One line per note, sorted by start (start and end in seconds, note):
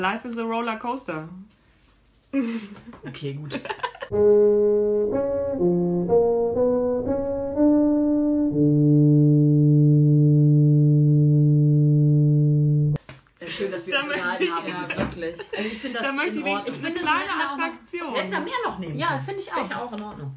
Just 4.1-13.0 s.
4.11 5.09 G#3
5.11 5.58 C#4
5.58 6.08 F3
6.08 6.54 A#3
6.54 7.04 B3
7.06 7.55 C#4
7.55 8.51 D4
8.51 12.93 D3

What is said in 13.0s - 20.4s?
Schön, dass wir Da uns unterhalten ich- haben. Ja, wirklich. Also ich finde das Da möchte in ich Ordnung. Ich eine finde, kleine auch Attraktion. Wir hätten da mehr noch nehmen Ja, finde ich Finde ich auch. auch in Ordnung.